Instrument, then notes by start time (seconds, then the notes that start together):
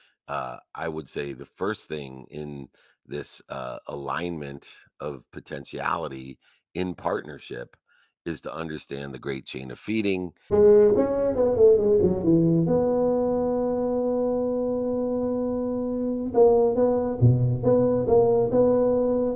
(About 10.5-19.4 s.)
tuba
10.50 G#3
10.96 C#4
11.35 B3
11.56 A3
11.77 G#3
12.02 F#3
12.23 E3
12.66 B3
16.34 A#3
16.75 B3
17.20 B2
17.63 B3
18.07 A#3
18.51 B3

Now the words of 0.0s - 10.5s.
uh, I would say the first thing in this uh, alignment of potentiality in partnership is to understand the great chain of feeding